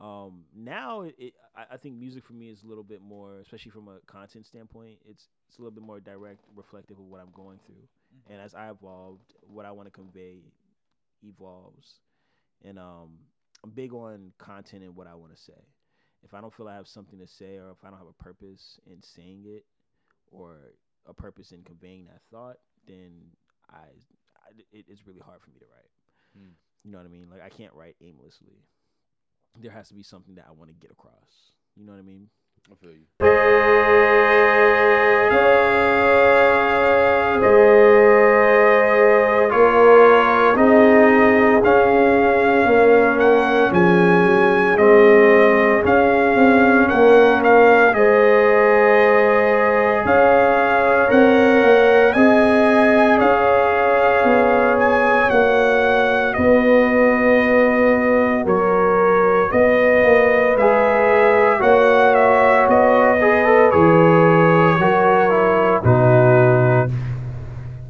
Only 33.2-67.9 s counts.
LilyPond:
<<
  \new Staff \with { instrumentName = "trumpet" } { \time 4/4 \tempo 4 = 57 dis''2 f''2 | dis''2 cis''4 dis''4 | f''4. fis''8 gis''4 dis''4 | f''4 fis''8 f''8 dis''2 |
f''4 fis''4 gis''4 f''4~ | f''8 gis''8 fis''4 dis''2 | cis''4 dis''4 e''4 fis''8 e''8 | dis''4 cis''2 b'4 | }
  \new Staff \with { instrumentName = "horn" } { \time 4/4 c''2 cis''2 | c''2 ais'4 gis'4~ | gis'4 ais'4 gis'2~ | gis'4 ais'4 c''2 |
cis''2 dis''4 cis''4~ | cis''2 b'2 | ais'4 b'2 cis''4~ | cis''8 b'4. ais'4 fis'4 | }
  \new Staff \with { instrumentName = "trombone" } { \time 4/4 gis'1~ | gis'2 f'4 dis'4 | cis'2. c'4 | cis'2 gis'2~ |
gis'4 ais'4 gis'2~ | gis'4 fis'2.~ | fis'2 gis'4 fis'4~ | fis'8 gis'16 a'16 gis'4 fis'8 e'8 dis'4 | }
  \new Staff \with { instrumentName = "tuba" } { \time 4/4 gis2 cis'2 | gis2 ais4 c'4 | cis'4 ais4 f8 fis8 gis4 | cis'8 c'8 ais4 gis2 |
cis'4 c'8 ais8 c'4 cis'4 | b4 ais4 b2 | fis4 b8 ais8 gis4 ais4 | b4 e4 fis4 b,4 | }
>>